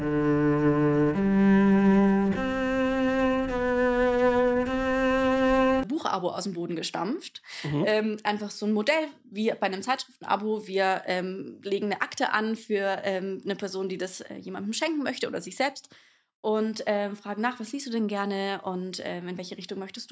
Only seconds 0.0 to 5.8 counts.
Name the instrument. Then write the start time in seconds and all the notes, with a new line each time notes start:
cello
0.00 D3
1.14 G3
2.35 C4
3.49 B3
4.66 C4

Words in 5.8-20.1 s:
Buchabo aus dem Boden gestampft. Mhm. Ähm, einfach so ein Modell wie bei einem Zeitschriftenabo. Wir ähm, legen eine Akte an für ähm, eine Person, die das äh, jemandem schenken möchte oder sich selbst und äh, fragen nach, was liest du denn gerne und äh, in welche Richtung möchtest